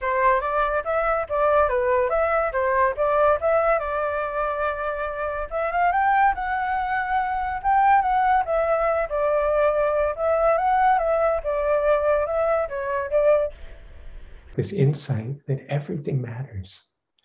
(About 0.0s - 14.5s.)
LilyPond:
\new Staff \with { instrumentName = "flute" } { \time 4/4 \tempo 4 = 142 c''4 d''4 e''4 d''4 | b'4 e''4 c''4 d''4 | e''4 d''2.~ | d''4 e''8 f''8 g''4 fis''4~ |
fis''2 g''4 fis''4 | e''4. d''2~ d''8 | e''4 fis''4 e''4 d''4~ | d''4 e''4 cis''4 d''4 | }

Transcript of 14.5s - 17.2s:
this insight that everything matters,